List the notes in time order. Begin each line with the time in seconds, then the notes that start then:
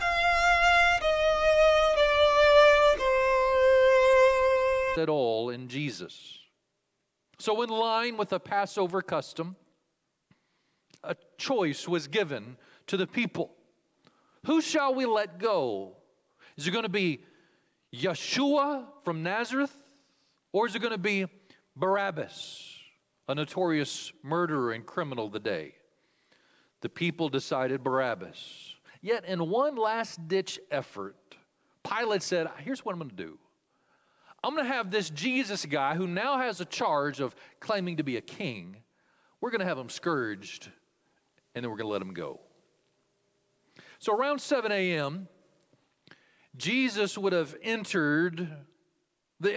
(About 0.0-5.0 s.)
0.00 F5
1.00 D#5
1.96 D5
2.98 C5